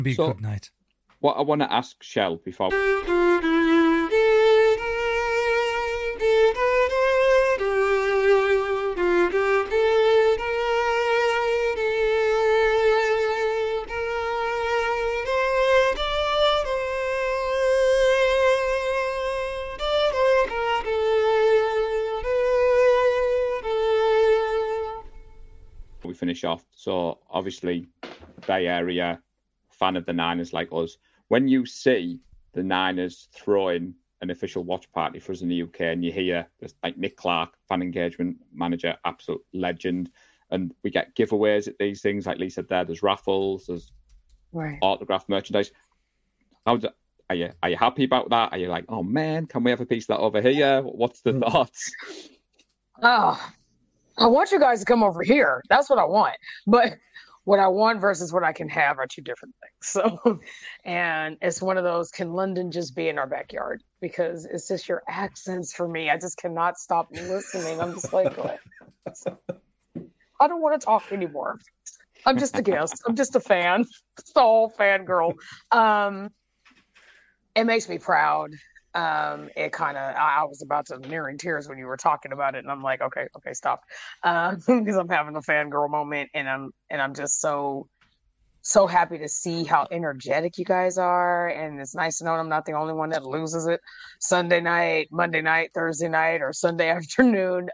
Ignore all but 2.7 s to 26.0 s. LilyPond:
\new Staff \with { instrumentName = "violin" } { \time 4/4 \tempo 4 = 86 g'8 f'8 e'4 a'4 ais'4~ | ais'4 a'8 b'8 c''4 g'4~ | g'4 f'8 g'8 a'4 ais'4~ | ais'4 a'2. |
ais'2 c''4 d''4 | c''1~ | c''8 d''8 c''8 ais'8 a'2 | b'2 a'2 | }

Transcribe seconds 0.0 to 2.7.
be a So- good night. What I want to ask Shel before